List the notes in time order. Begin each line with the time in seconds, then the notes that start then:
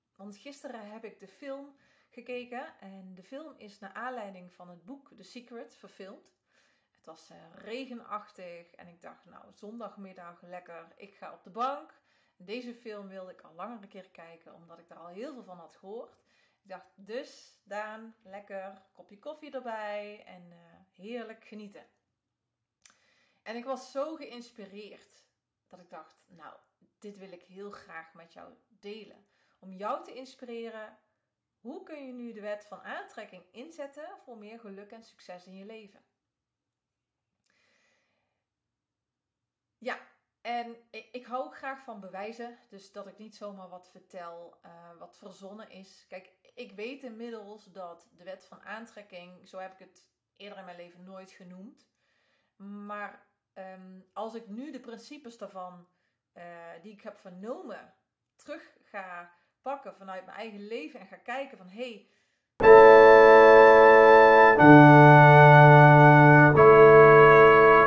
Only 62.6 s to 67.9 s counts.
62.60 A3 E4 C#5 A5
64.55 D3 D4 A4 F#5
66.55 A3 E4 C#5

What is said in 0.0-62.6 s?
Want gisteren heb ik de film gekeken en de film is naar aanleiding van het boek The Secret verfilmd. Het was uh, regenachtig en ik dacht, nou, zondagmiddag lekker, ik ga op de bank. Deze film wilde ik al langer een keer kijken, omdat ik daar al heel veel van had gehoord. Ik dacht, dus Daan, lekker, kopje koffie erbij en uh, heerlijk genieten. En ik was zo geïnspireerd dat ik dacht, nou, dit wil ik heel graag met jou delen. Om jou te inspireren, hoe kun je nu de wet van aantrekking inzetten voor meer geluk en succes in je leven? Ja, en ik, ik, hou graag van bewijzen. Dus dat ik niet zomaar wat vertel uh, wat verzonnen is. Kijk, ik weet inmiddels dat de wet van aantrekking, zo heb ik het eerder in mijn leven nooit genoemd. Maar um, als ik nu de principes daarvan, uh, die ik heb vernomen, terug ga pakken vanuit mijn eigen leven en ga kijken van hé, hey,